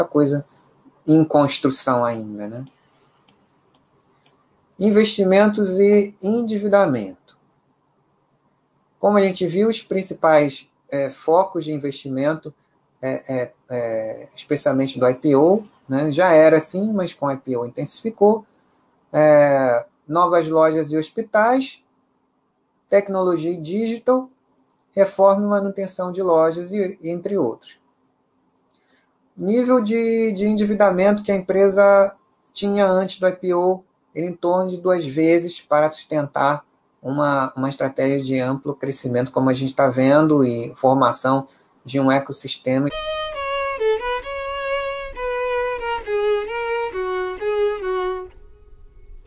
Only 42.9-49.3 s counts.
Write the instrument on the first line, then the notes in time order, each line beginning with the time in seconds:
violin
42.90 D#5
43.34 C#5
43.78 A4
43.99 B4
44.23 C#5
45.15 B4
45.78 A#4
46.05 G#4
46.47 A#4
46.92 F#4
47.39 G#4
47.82 F#4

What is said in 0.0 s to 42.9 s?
coisa em construção ainda, né? Investimentos e endividamento. Como a gente viu, os principais é, focos de investimento, é, é, é especialmente do IPO, né, já era assim, mas com o IPO intensificou. É, novas lojas e hospitais, tecnologia e digital, reforma e manutenção de lojas, e, entre outros. Nível de, de endividamento que a empresa tinha antes do IPO em torno de duas vezes para sustentar uma, uma estratégia de amplo crescimento, como a gente está vendo, e formação de um ecossistema